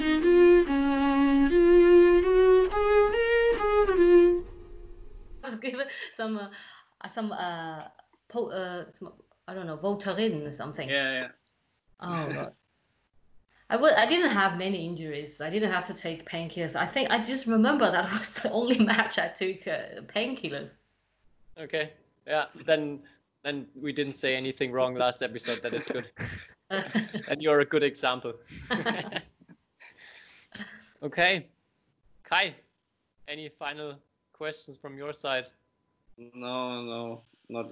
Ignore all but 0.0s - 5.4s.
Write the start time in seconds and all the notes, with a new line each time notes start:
0.00 D#4
0.22 F4
0.67 C#4
1.50 F4
2.22 F#4
2.72 G#4
3.13 A#4
3.58 G#4
3.88 F#4
3.96 F4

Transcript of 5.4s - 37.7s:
was given some uh, some uh, po- uh some, I don't know Voltaren or something. Yeah, yeah. Oh God. I w- I didn't have many injuries. I didn't have to take painkillers. I think I just remember that was the only match I took uh, painkillers. Okay. Yeah. Then then we didn't say anything wrong last episode. That is good. and you're a good example. okay. Kai, any final questions from your side? No, no, not